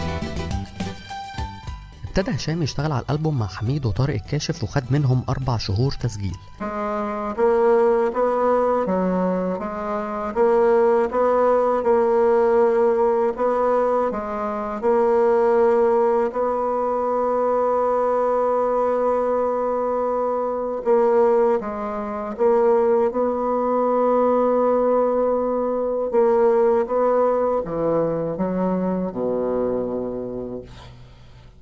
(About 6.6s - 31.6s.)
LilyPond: \new Staff \with { instrumentName = "bassoon" } { \time 4/4 \tempo 4 = 80 gis4 ais4 b4 fis4 | gis4 ais4 b4 ais4~ | ais4 b4 gis4 ais4~ | ais4 b2.~ |
b2. ais4 | gis4 ais4 b2~ | b2 ais4 b4 | e4 fis4 b,2 | }